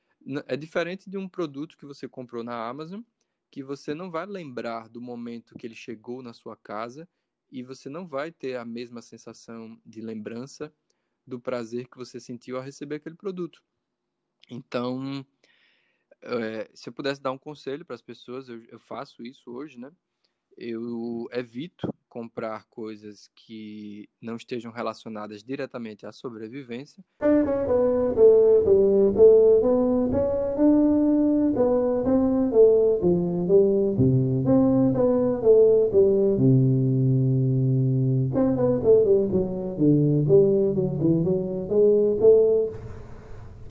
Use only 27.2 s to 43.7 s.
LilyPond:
\new Staff \with { instrumentName = "tuba" } { \time 4/4 \tempo 4 = 124 d'8 cis'8 b4 a4 g4 | a4 b4 cis'4 d'4~ | d'4 b4 c'4 a4 | f4 g4 c4 c'4 |
b4 a4 g4 c4~ | c2. c'8 b8 | a8 g8 fis4 d4 g4 | fis8 e8 fis4 gis4 a4 | }